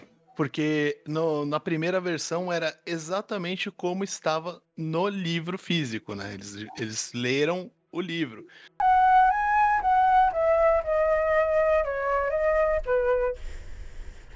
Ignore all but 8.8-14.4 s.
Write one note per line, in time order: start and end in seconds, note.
8.80 9.30 F#5
9.30 9.80 G#5
9.81 10.31 F#5
10.32 10.83 E5
10.83 11.84 D#5
11.84 12.30 C#5
12.30 12.80 D#5
12.85 13.36 B4